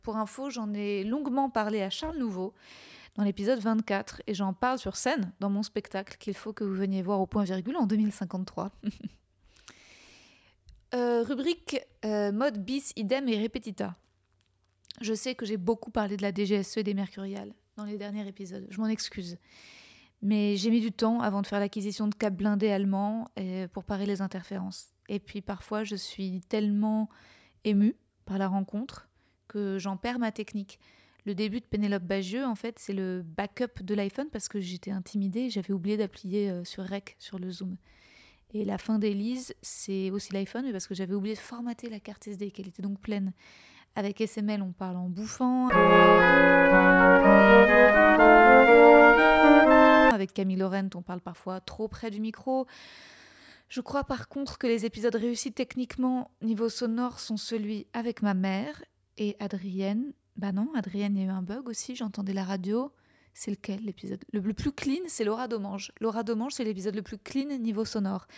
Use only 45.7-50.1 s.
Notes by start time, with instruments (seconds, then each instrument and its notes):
45.70 bassoon F3, horn G#3, oboe G#4, trumpet C#5
46.21 horn C#4, trumpet B4
46.69 bassoon F#3, oboe F#4
46.98 trumpet A#4
47.20 bassoon G3, oboe A#4, trumpet D#5
47.46 horn A#3
47.66 bassoon G#3, horn B3, oboe G#4
47.93 horn D#4, oboe F#4
48.15 bassoon A3, oboe F4, trumpet F5
48.43 horn C4
48.65 bassoon A#3, horn D4, oboe A#4
49.15 horn D#4, bassoon D#4, trumpet G5
49.42 bassoon D4
49.64 bassoon C4, oboe C5, trumpet A5